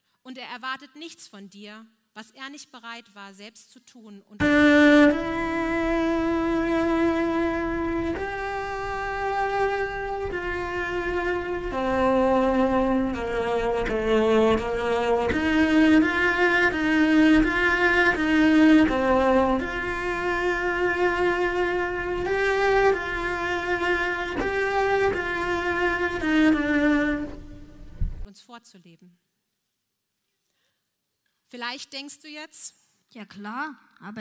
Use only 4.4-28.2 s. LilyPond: \new Staff \with { instrumentName = "cello" } { \time 4/4 \tempo 4 = 84 d'4 e'2.~ | e'4~ e'16 g'2~ g'8.~ | g'16 f'2 c'4.~ c'16~ | c'16 ais4 a4 ais4 dis'8.~ |
dis'16 f'4 dis'4 f'4 dis'8.~ | dis'16 c'4 f'2~ f'8.~ | f'4 g'4 f'2 | g'4 f'4. dis'8 d'4 | }